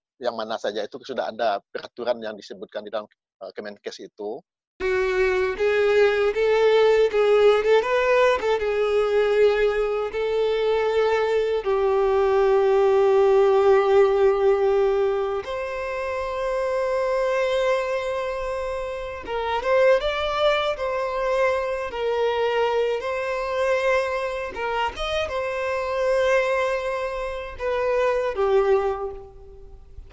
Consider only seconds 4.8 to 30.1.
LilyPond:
\new Staff \with { instrumentName = "violin" } { \time 4/4 \tempo 4 = 79 fis'4 gis'4 a'4 gis'8. a'16 | b'8. a'16 gis'2 a'4~ | a'4 g'2.~ | g'2 c''2~ |
c''2. ais'8 c''8 | d''4 c''4. ais'4. | c''2 ais'8 dis''8 c''4~ | c''2 b'4 g'4 | }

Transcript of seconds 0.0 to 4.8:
yang mana saja itu sudah ada peraturan yang disebutkan di dalam Kemenkes itu.